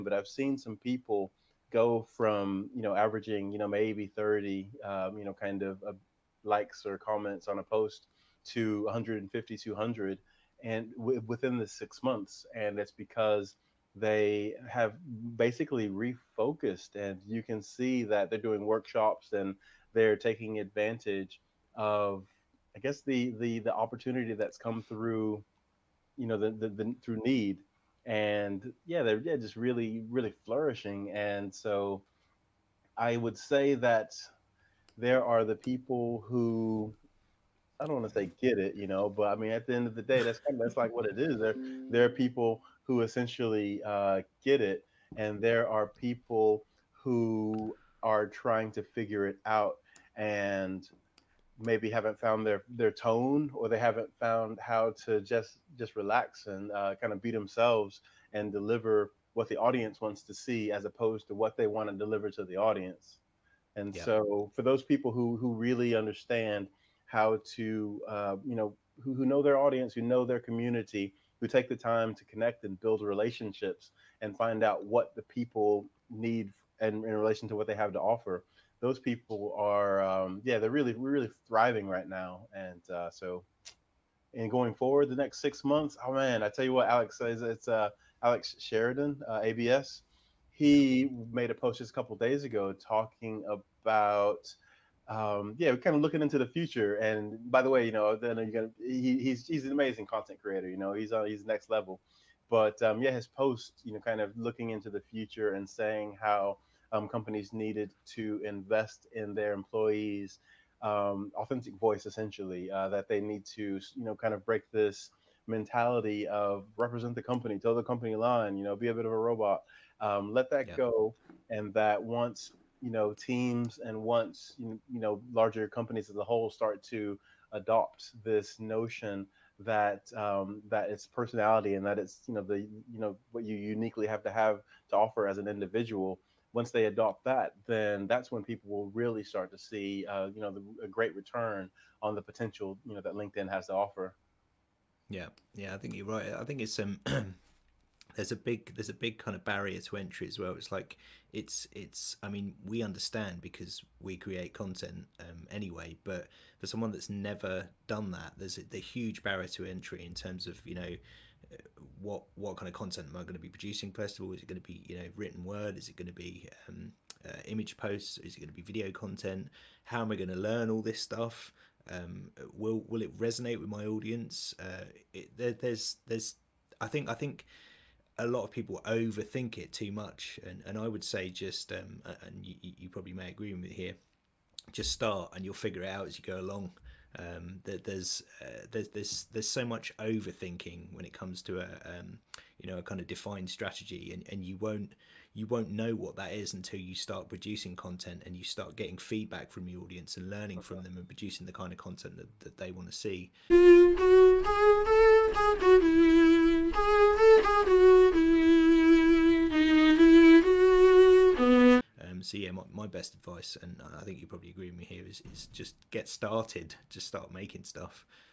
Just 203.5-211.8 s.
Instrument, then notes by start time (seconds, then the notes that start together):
viola
203.50 F4
203.97 F#4
204.44 G#4
204.85 A4
205.34 G#4
205.61 F#4
205.80 E4
206.73 G#4
207.18 A4
207.43 G#4
207.66 F#4
208.12 E4
209.50 D#4
209.97 E4
210.42 F#4
211.37 B3